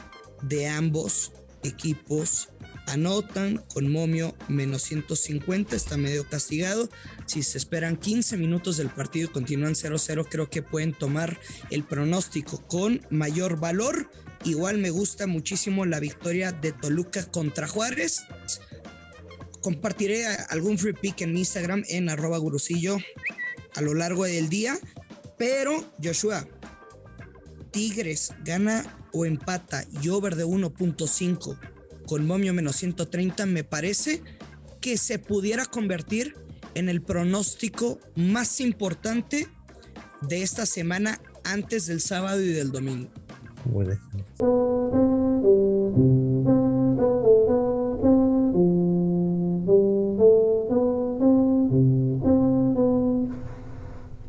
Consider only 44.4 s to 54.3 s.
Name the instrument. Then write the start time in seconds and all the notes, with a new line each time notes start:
tuba
44.40 B3
44.92 C4
45.42 G3
45.95 C3
46.45 C4
46.98 B3
47.22 A3
47.47 B3
48.02 C4
48.53 F3
49.67 G3
50.18 A3
50.69 B3
51.19 C4
51.70 C3
52.24 C4
52.75 B3